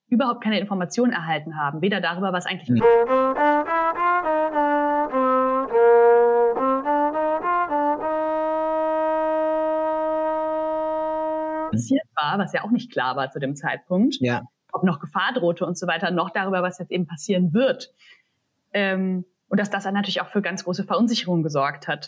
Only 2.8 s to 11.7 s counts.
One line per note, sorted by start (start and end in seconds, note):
2.80 3.06 A#3
3.06 3.35 C4
3.36 3.65 D4
3.66 3.95 E4
3.95 4.23 F4
4.23 4.52 D#4
4.52 5.09 D4
5.10 5.68 C4
5.68 6.55 A#3
6.58 6.83 C4
6.83 7.12 D4
7.12 7.41 D#4
7.42 7.69 F4
7.69 7.97 D4
8.01 11.72 D#4